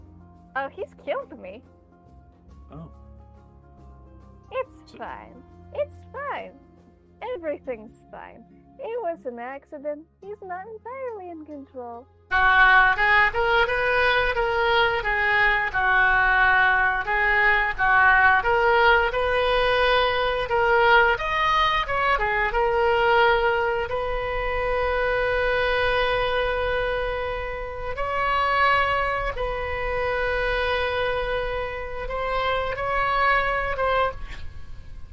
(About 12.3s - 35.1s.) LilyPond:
\new Staff \with { instrumentName = "oboe" } { \time 4/4 \tempo 4 = 88 fis'4 gis'8 ais'8 b'4 ais'4 | gis'4 fis'2 gis'4 | fis'4 ais'4 b'2 | ais'4 dis''4 cis''8 gis'8 ais'4~ |
ais'4 b'2.~ | b'2. cis''4~ | cis''4 b'2.~ | b'4 c''4 cis''4. c''8 | }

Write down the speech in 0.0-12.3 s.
Oh, he's killed me. Oh, It's So- fine. It's fine. Everything's fine. It was an accident. He's not entirely in control.